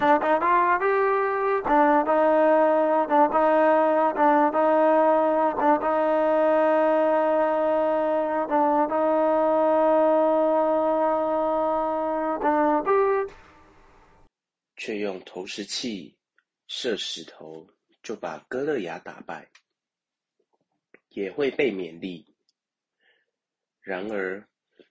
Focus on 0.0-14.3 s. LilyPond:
\new Staff \with { instrumentName = "trombone" } { \time 4/4 \tempo 4 = 145 d'8 dis'8 f'4 g'2 | d'4 dis'2~ dis'8 d'8 | dis'2 d'4 dis'4~ | dis'4. d'8 dis'2~ |
dis'1~ | dis'8 d'4 dis'2~ dis'8~ | dis'1~ | dis'2 d'4 g'4 | }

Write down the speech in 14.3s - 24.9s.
却用投石器射石头就把哥勒雅打败，也会被勉励。然而，